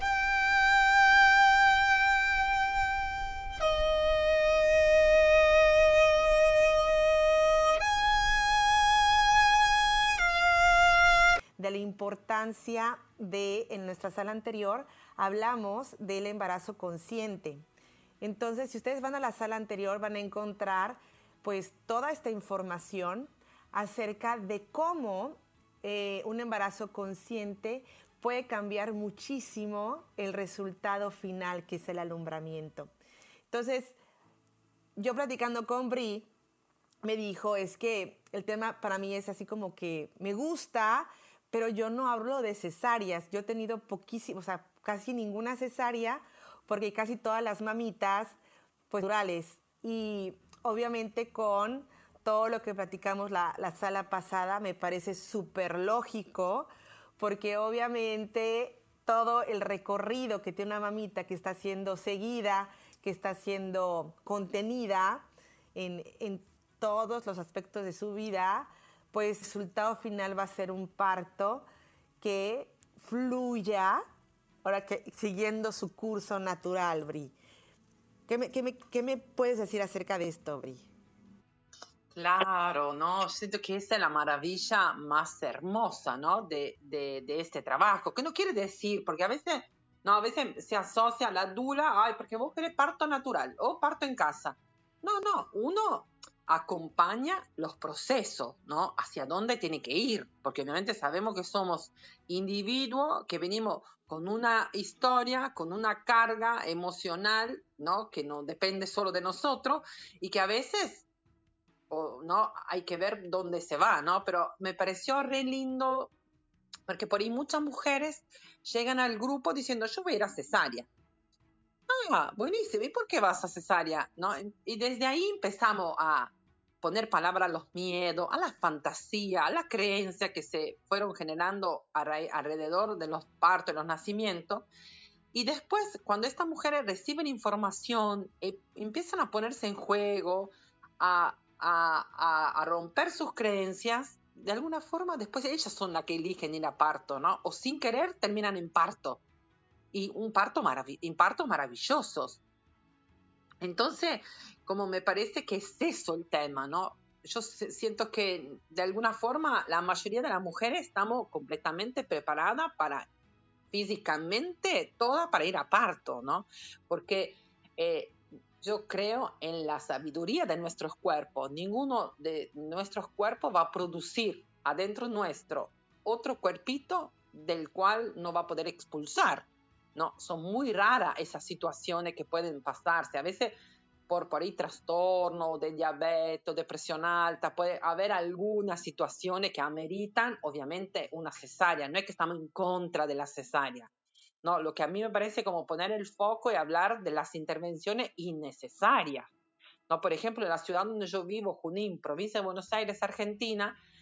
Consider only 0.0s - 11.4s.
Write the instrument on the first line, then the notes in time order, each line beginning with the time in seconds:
violin
0.00 G5
3.59 D#5
7.79 G#5
10.18 F5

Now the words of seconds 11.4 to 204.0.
De la importancia de, en nuestra sala anterior, hablamos del embarazo consciente. Entonces, si ustedes van a la sala anterior, van a encontrar pues toda esta información acerca de cómo eh, un embarazo consciente puede cambiar muchísimo el resultado final, que es el alumbramiento. Entonces, yo platicando con Bri, me dijo, es que el tema para mí es así como que me gusta, pero yo no hablo de cesáreas. Yo he tenido poquísimo, o sea, casi ninguna cesárea, porque casi todas las mamitas, pues, naturales. Y obviamente con todo lo que platicamos la, la sala pasada, me parece súper lógico, porque obviamente todo el recorrido que tiene una mamita que está siendo seguida, que está siendo contenida en, en todos los aspectos de su vida, pues el resultado final va a ser un parto que fluya, ahora siguiendo su curso natural, Bri. ¿Qué me, qué me, qué me puedes decir acerca de esto, Bri? Claro, ¿no? Siento que esa es la maravilla más hermosa, ¿no? De, de, de, este trabajo, que no quiere decir, porque a veces, no, a veces se asocia la dula, ay, porque vos querés parto natural o parto en casa. No, no, uno acompaña los procesos, ¿no? Hacia dónde tiene que ir, porque obviamente sabemos que somos individuos que venimos con una historia, con una carga emocional, ¿no? Que no depende solo de nosotros y que a veces, ¿no? Hay que ver dónde se va, ¿no? Pero me pareció re lindo, porque por ahí muchas mujeres llegan al grupo diciendo, yo voy a ir a cesárea. Ah, buenísimo. ¿Y por qué vas a cesárea? ¿No? Y desde ahí empezamos a poner palabra a los miedos, a la fantasía, a la creencia que se fueron generando alrededor de los partos y los nacimientos. Y después, cuando estas mujeres reciben información, eh, empiezan a ponerse en juego, a, a, romper sus creencias, de alguna forma después ellas son las que eligen ir a parto, ¿no? O sin querer terminan en parto y un parto marav partos maravillosos. Entonces, como me parece que es eso el tema, ¿no? Yo siento que de alguna forma la mayoría de las mujeres estamos completamente preparadas para físicamente, toda para ir a parto, ¿no? Porque eh, yo creo en la sabiduría de nuestros cuerpos. Ninguno de nuestros cuerpos va a producir adentro nuestro otro cuerpito del cual no va a poder expulsar. ¿no? Son muy raras esas situaciones que pueden pasarse. A veces por, por ahí trastorno de diabetes, depresión alta, puede haber algunas situaciones que ameritan obviamente una cesárea. No es que estamos en contra de la cesárea. No, lo que a mí me parece como poner el foco y hablar de las intervenciones innecesarias. ¿no? Por ejemplo, en la ciudad donde yo vivo, Junín, provincia de Buenos Aires, Argentina,